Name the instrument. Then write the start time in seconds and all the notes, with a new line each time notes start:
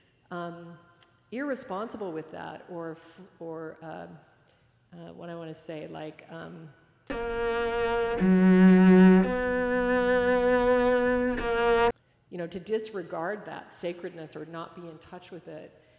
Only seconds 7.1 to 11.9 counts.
cello
7.10 A#3
8.20 F#3
9.23 B3
11.39 A#3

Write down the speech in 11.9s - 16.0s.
you know, to disregard that sacredness or not be in touch with it